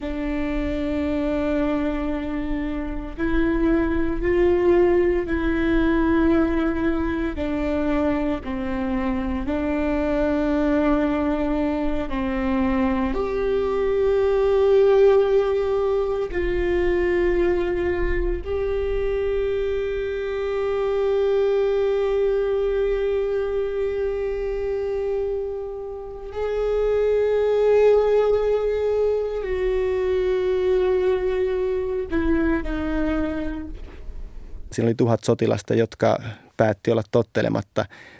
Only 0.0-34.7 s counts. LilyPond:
\new Staff \with { instrumentName = "viola" } { \time 4/4 \tempo 4 = 57 d'2. e'4 | f'4 e'2 d'4 | c'4 d'2~ d'8 c'8~ | c'8 g'2. f'8~ |
f'4. g'2~ g'8~ | g'1~ | g'4 gis'2. | fis'2~ fis'8 e'8 dis'4 | }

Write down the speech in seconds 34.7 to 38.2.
Siinä oli tuhat sotilasta, jotka päätti olla tottelematta.